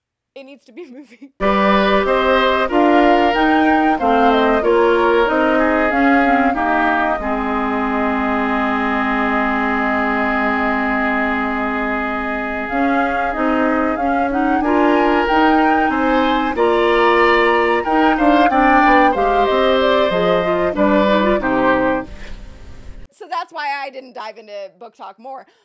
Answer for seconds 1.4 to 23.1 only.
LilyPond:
<<
  \new Staff \with { instrumentName = "flute" } { \time 4/4 \tempo 4 = 93 d''4 dis''4 f''4 g''4 | f''8 dis''8 cis''4 dis''4 f''4 | dis''1~ | dis''1~ |
dis''4. f''4 dis''4 f''8 | fis''8 gis''4 g''4 gis''4 ais''8~ | ais''4. g''8 f''8 g''4 f''8 | dis''8 d''8 dis''4 d''4 c''4 | }
  \new Staff \with { instrumentName = "oboe" } { \time 4/4 b'4 c''4 ais'2 | c''4 ais'4. gis'4. | g'4 gis'2.~ | gis'1~ |
gis'1~ | gis'8 ais'2 c''4 d''8~ | d''4. ais'8 c''8 d''4 c''8~ | c''2 b'4 g'4 | }
  \new Staff \with { instrumentName = "clarinet" } { \time 4/4 g'2 f'4 dis'4 | c'4 f'4 dis'4 cis'8 c'8 | ais4 c'2.~ | c'1~ |
c'4. cis'4 dis'4 cis'8 | dis'8 f'4 dis'2 f'8~ | f'4. dis'4 d'4 g'8~ | g'4 gis'8 f'8 d'8 dis'16 f'16 dis'4 | }
  \new Staff \with { instrumentName = "bassoon" } { \time 4/4 g4 c'4 d'4 dis'4 | a4 ais4 c'4 cis'4 | dis'4 gis2.~ | gis1~ |
gis4. cis'4 c'4 cis'8~ | cis'8 d'4 dis'4 c'4 ais8~ | ais4. dis'8 d'8 c'8 b8 gis8 | c'4 f4 g4 c4 | }
>>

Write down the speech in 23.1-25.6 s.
So that's why I didn't dive into BookTok more.